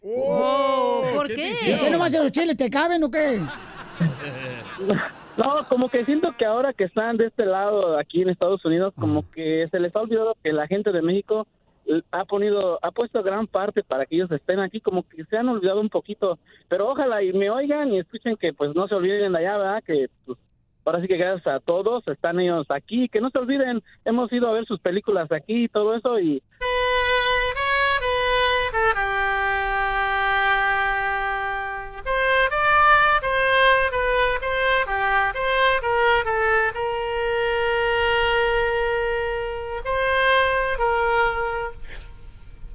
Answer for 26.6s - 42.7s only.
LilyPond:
\new Staff \with { instrumentName = "oboe" } { \time 4/4 \tempo 4 = 127 b'2 cis''4 b'4~ | b'8 a'8 g'2.~ | g'2.~ g'8 c''8~ | c''8 d''4. c''4. b'8~ |
b'8 c''4 g'4 c''4 ais'8~ | ais'8 a'4 ais'2~ ais'8~ | ais'1 | c''2 ais'2 | }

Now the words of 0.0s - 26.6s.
Oh, ¿Por qué? ¿Y qué nomás los chiles te caben o qué? No, como que siento que ahora que están de este lado, aquí en Estados Unidos, como que se les ha olvidado que la gente de México ha ponido, ha puesto gran parte para que ellos estén aquí, como que se han olvidado un poquito. Pero ojalá y me oigan y escuchen que pues no se olviden de allá, ¿verdad? Que pues ahora sí que gracias a todos están ellos aquí, que no se olviden, hemos ido a ver sus películas aquí y todo eso y